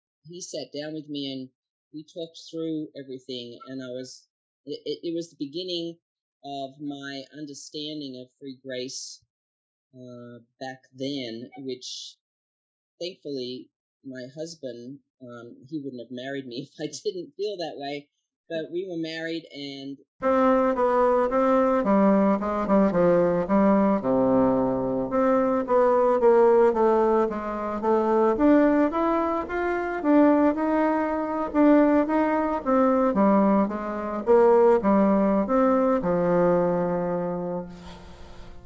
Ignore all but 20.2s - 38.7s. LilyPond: \new Staff \with { instrumentName = "bassoon" } { \time 4/4 \tempo 4 = 110 c'4 b4 c'4 g4 | gis8 g8 f4 g4 c4~ | c4 c'4 b4 ais4 | a4 gis4 a4 d'4 |
e'4 f'4 d'4 dis'4~ | dis'8. d'4 dis'4 c'4 g16~ | g8. gis4 ais4 g4~ g16 | c'4 f2. | }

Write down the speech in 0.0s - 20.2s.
he sat down with me and we talked through everything, and I was it, it was the beginning of my understanding of free grace uh, back then, which thankfully my husband um, he wouldn't have married me if I didn't feel that way. But we were married, and